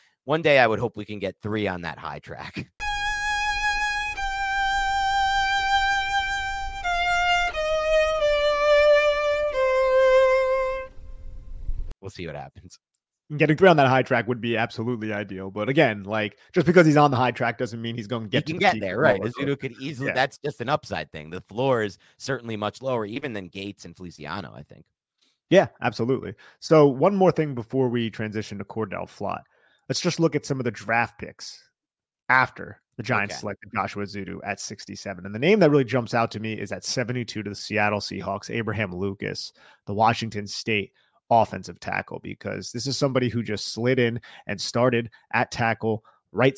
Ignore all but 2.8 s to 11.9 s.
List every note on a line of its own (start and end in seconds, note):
2.80 4.15 G#5
4.16 6.83 G5
6.83 7.50 F5
7.53 8.20 D#5
8.20 9.52 D5
9.52 10.87 C5